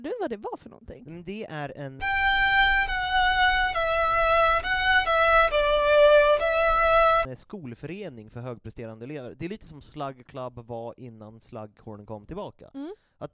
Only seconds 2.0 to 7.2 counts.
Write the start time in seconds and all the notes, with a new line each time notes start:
2.00 G5
2.87 F#5
3.74 E5
4.63 F#5
5.06 E5
5.51 D5
6.39 E5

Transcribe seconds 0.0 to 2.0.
du vad det var för någonting? Men Det är en